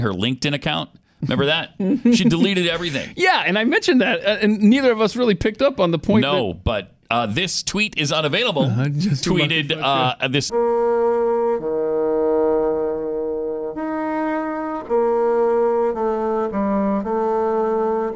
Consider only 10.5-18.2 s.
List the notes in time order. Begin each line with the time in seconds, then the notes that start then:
10.50 A#3
11.59 D#3
13.74 D#4
14.88 A#3
15.94 A3
16.51 G3
17.03 A3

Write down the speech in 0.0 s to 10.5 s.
her LinkedIn account. Remember that? she deleted everything. Yeah, and I mentioned that, uh, and neither of us really picked up on the point. No, but uh, this tweet is unavailable. just Tweeted, uh, this